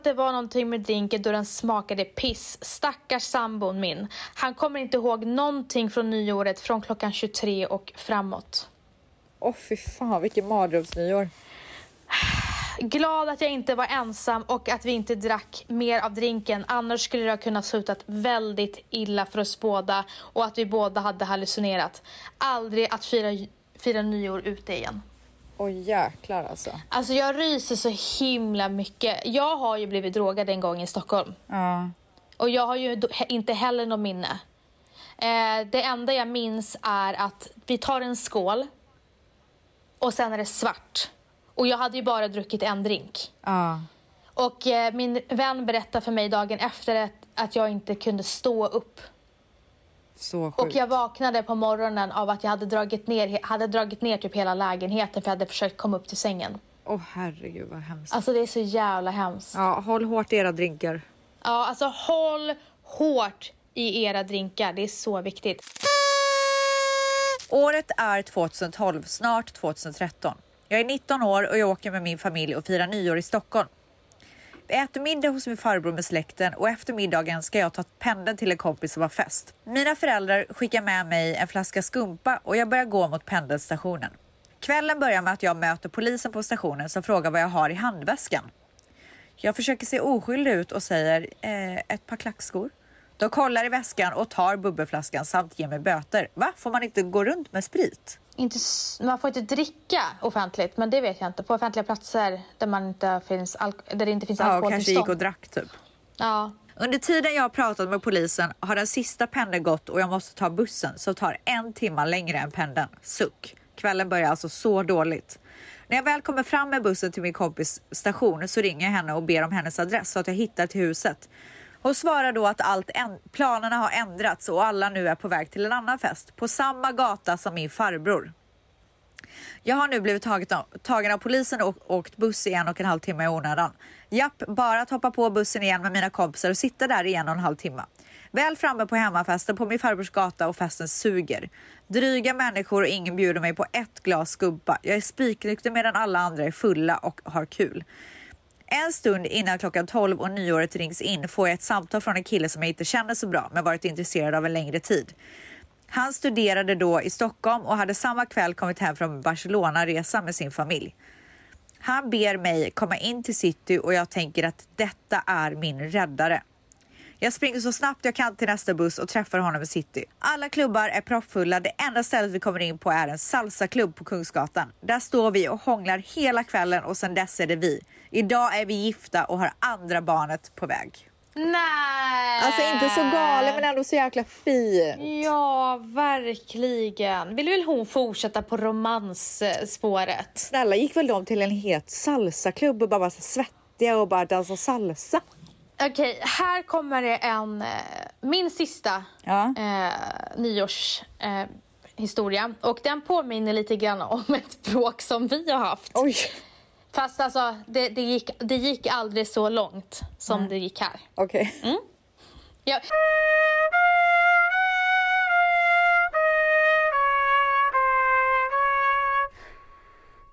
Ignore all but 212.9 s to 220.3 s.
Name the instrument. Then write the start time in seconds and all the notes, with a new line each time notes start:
trumpet
212.90 D#5
213.72 F5
214.50 F#5
215.29 F5
216.13 D#5
216.91 C#5
217.73 C5
218.50 C#5